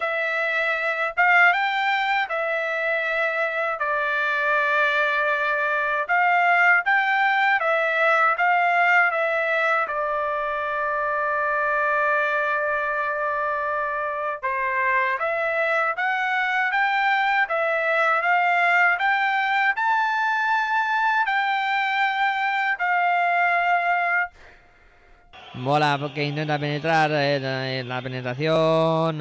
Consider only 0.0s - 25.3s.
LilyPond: \new Staff \with { instrumentName = "trumpet" } { \time 4/4 \tempo 4 = 79 e''4. f''8 g''4 e''4~ | e''4 d''2. | f''4 g''4 e''4 f''4 | e''4 d''2.~ |
d''2. c''4 | e''4 fis''4 g''4 e''4 | f''4 g''4 a''2 | g''2 f''2 | }